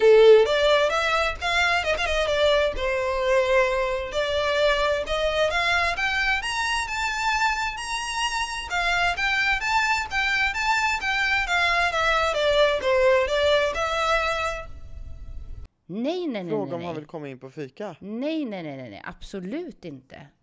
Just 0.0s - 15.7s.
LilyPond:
\new Staff \with { instrumentName = "violin" } { \time 4/4 \tempo 4 = 131 a'4 d''4 e''4 f''4 | dis''16 f''16 dis''8 d''4 c''2~ | c''4 d''2 dis''4 | f''4 g''4 ais''4 a''4~ |
a''4 ais''2 f''4 | g''4 a''4 g''4 a''4 | g''4 f''4 e''4 d''4 | c''4 d''4 e''2 | }